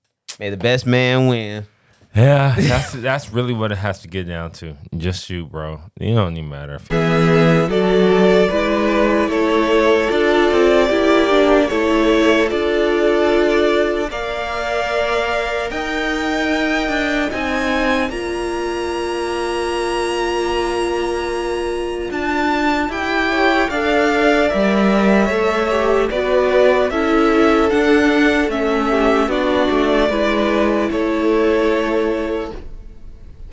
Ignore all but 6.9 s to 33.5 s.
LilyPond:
<<
  \new Staff \with { instrumentName = "violin" } { \time 4/4 \tempo 4 = 75 e''4 d''2 cis''4 | d''2 cis''4 d''4~ | d''4 f''2 g''4~ | g''4 gis''4 ais''2~ |
ais''2. a''4 | g''4 f''4 e''2 | d''4 e''4 fis''4 e''4 | d''2 cis''2 | }
  \new Staff \with { instrumentName = "violin" } { \time 4/4 gis'4 a'4 b'4 a'4~ | a'4 g'4 a'2~ | a'4 d''2 dis''4~ | dis''2 d''2~ |
d''1~ | d''8 cis''8 d''2 cis''4 | b'4 a'2~ a'8 g'8 | fis'4 b'4 a'2 | }
  \new Staff \with { instrumentName = "viola" } { \time 4/4 b4 fis'4 e'2 | f'4 e'8 d'8 e'4 f'4~ | f'4 ais'2.~ | ais'4 dis'4 f'2~ |
f'1 | g'4 a'4 ais'4 a'8 g'8 | fis'4 e'4 d'4 cis'4 | d'4 e'2. | }
  \new Staff \with { instrumentName = "cello" } { \time 4/4 e4 fis4 gis4 a4 | d'8 c'8 ais4 a4 d'4~ | d'4 ais2 dis'4~ | dis'8 d'8 c'4 ais2~ |
ais2. d'4 | e'4 d'4 g4 a4 | b4 cis'4 d'4 a4 | b8 a8 gis4 a2 | }
>>